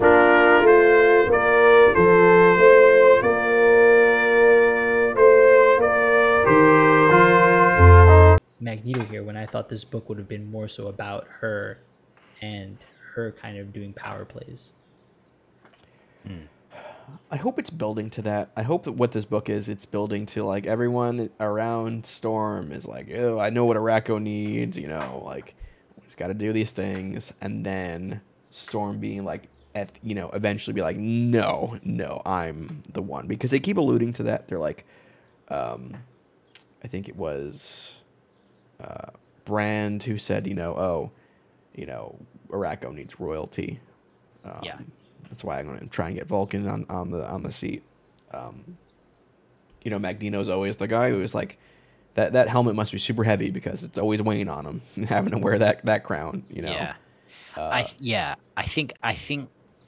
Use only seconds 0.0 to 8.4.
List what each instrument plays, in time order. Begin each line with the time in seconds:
0.00 tuba A#3, trombone D4, horn F4, trumpet A#4
0.61 tuba A3, trombone F4, trumpet C5
1.26 tuba A#3, horn A#4, trumpet D5
1.93 tuba F3, horn A4, trumpet C5
2.56 tuba A3, horn C5
3.22 tuba A#3, horn A#4, trumpet D5
5.14 tuba A3, horn C5, trumpet C5
5.77 tuba A#3, trumpet D5
5.83 horn A#4
6.44 tuba D#3, trombone G4, trumpet C5
7.09 tuba F3, trombone F4
7.75 tuba F2, horn A4
8.07 trombone D#4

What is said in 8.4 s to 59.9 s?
Magneto here. When I thought this book would have been more so about her and her kind of doing power plays. Hmm. I hope it's building to that. I hope that what this book is, it's building to like everyone around Storm is like, oh, I know what Arakko needs, you know, like he's got to do these things, and then Storm being like, at you know, eventually be like, no, no, I'm the one because they keep alluding to that. They're like, um, I think it was, uh, Brand who said, you know, oh, you know, Arakko needs royalty. Um, Yeah. That's why I'm going to try and get Vulcan on, on the on the seat. Um, you know, Magneto's always the guy who is like, that that helmet must be super heavy because it's always weighing on him, having to wear that that crown. You know. yeah Uh, I yeah, I think I think